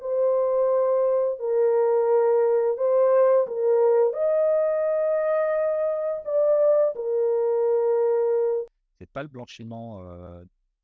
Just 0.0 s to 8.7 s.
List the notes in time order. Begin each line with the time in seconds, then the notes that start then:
0.00 C5
1.39 A#4
2.77 C5
3.47 A#4
4.13 D#5
6.24 D5
6.95 A#4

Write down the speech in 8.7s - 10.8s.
c'est pas le blanchiment, euh,